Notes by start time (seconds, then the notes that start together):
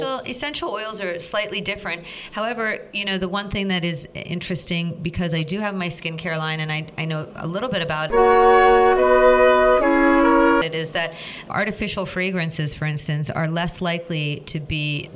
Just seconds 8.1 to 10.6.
8.10 A#3 F#4 C#5 F#5
8.95 B3 B4 D#5
9.78 C#4 E4 G#4 C#5
10.22 A#4